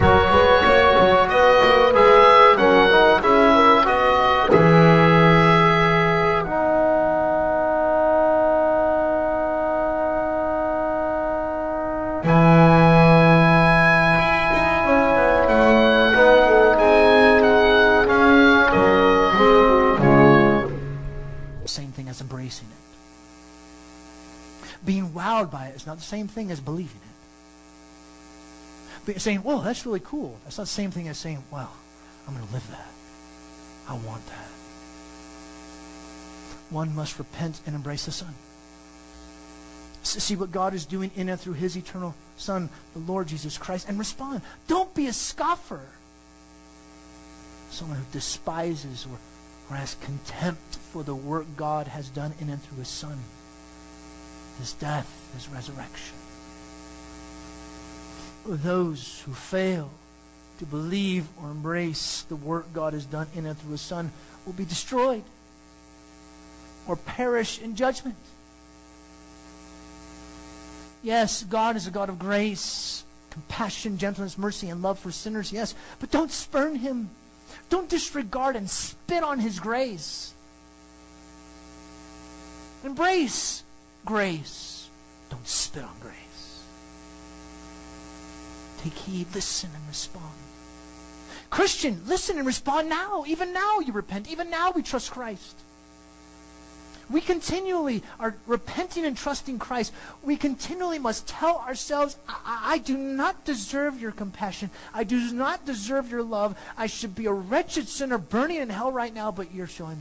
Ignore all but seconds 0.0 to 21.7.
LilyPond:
<<
  \new Staff \with { instrumentName = "oboe" } { \time 4/4 \tempo 4 = 93 cis''2 dis''4 e''4 | fis''4 e''4 dis''4 e''4~ | e''2 fis''2~ | fis''1~ |
fis''2. gis''4~ | gis''1 | fis''2 gis''4 fis''4 | f''4 dis''2 cis''4 | }
  \new Staff \with { instrumentName = "horn" } { \time 4/4 ais'8 b'8 cis''4 b'2 | ais'4 gis'8 ais'8 b'2~ | b'1~ | b'1~ |
b'1~ | b'2. cis''4~ | cis''4 b'8 a'8 gis'2~ | gis'4 ais'4 gis'8 fis'8 f'4 | }
  \new Staff \with { instrumentName = "trombone" } { \time 4/4 fis'2. gis'4 | cis'8 dis'8 e'4 fis'4 gis'4~ | gis'2 dis'2~ | dis'1~ |
dis'2. e'4~ | e'1~ | e'4 dis'2. | cis'2 c'4 gis4 | }
  \new Staff \with { instrumentName = "double bass" } { \time 4/4 fis8 gis8 ais8 fis8 b8 ais8 gis4 | fis4 cis'4 b4 e4~ | e2 b2~ | b1~ |
b2. e4~ | e2 e'8 dis'8 cis'8 b8 | a4 b4 c'2 | cis'4 fis4 gis4 cis4 | }
>>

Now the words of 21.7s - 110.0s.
same thing as embracing it. Being wowed by it is not the same thing as believing it. But saying, whoa, that's really cool. That's not the same thing as saying, well, I'm going to live that. I want that. One must repent and embrace the Son. See what God is doing in and through His eternal Son, the Lord Jesus Christ, and respond. Don't be a scoffer. Someone who despises or, or has contempt for the work God has done in and through His Son, His death, His resurrection. Those who fail to believe or embrace the work God has done in and through His Son will be destroyed or perish in judgment. Yes, God is a God of grace, compassion, gentleness, mercy, and love for sinners, yes, but don't spurn Him. Don't disregard and spit on His grace. Embrace grace. Don't spit on grace. Take heed, listen, and respond. Christian, listen and respond now. Even now you repent. Even now we trust Christ. We continually are repenting and trusting Christ. We continually must tell ourselves, I, I, do not deserve your compassion. I do not deserve your love. I should be a wretched sinner burning in hell right now, but you're showing